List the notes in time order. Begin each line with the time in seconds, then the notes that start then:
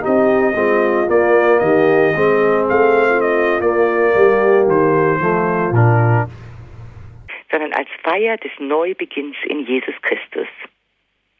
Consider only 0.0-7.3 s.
0.00 C4 D#4 G4 D#5
0.54 G#3 C4 F4
1.06 A#3 D5
1.59 D#3 G4 D#5
2.15 G#3 C4 G#4
2.69 A3 F5
3.09 F4
3.20 D#5
3.60 A#3 D5
4.13 G3 G4
4.66 D#3 C5
5.19 F3 A3 F4
5.71 A#2 D4 A#4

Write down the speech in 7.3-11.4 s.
sondern als Feier des Neubeginns in Jesus Christus.